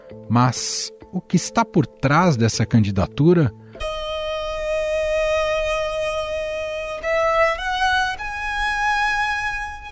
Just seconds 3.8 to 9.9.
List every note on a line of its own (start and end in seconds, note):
3.80 7.00 D#5
7.03 7.58 E5
7.58 8.16 F#5
8.18 9.91 G#5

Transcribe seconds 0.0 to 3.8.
mas o que está por trás dessa candidatura?